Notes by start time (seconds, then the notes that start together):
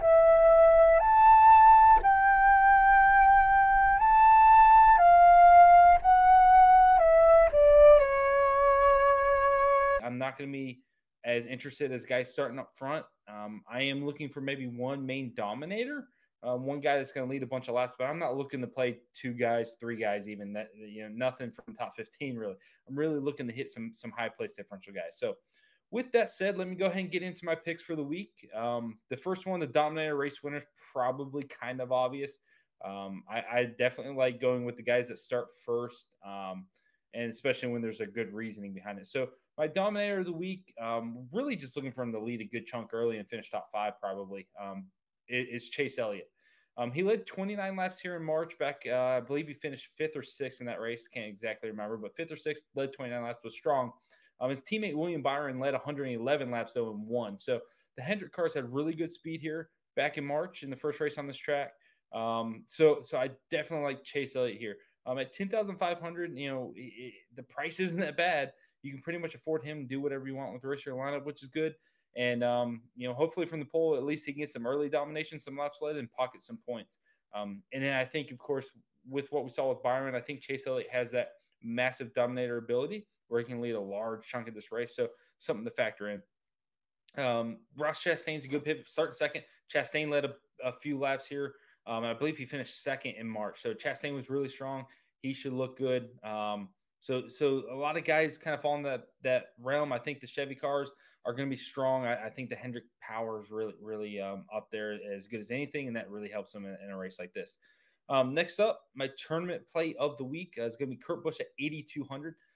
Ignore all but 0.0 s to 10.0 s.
0.00 E5
1.00 A5
2.02 G5
3.98 A5
4.98 F5
6.01 F#5
6.98 E5
7.51 D5
8.00 C#5